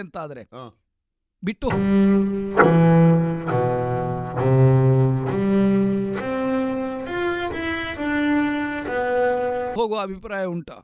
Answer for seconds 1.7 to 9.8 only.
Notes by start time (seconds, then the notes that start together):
1.70 G3
2.62 E3
3.50 B2
4.38 C3
5.29 G3
6.19 C4
7.06 F4
7.52 E4
7.96 D4
8.87 B3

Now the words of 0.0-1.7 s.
ಅಂತಾದ್ರೆ ಬಿಟ್ಟು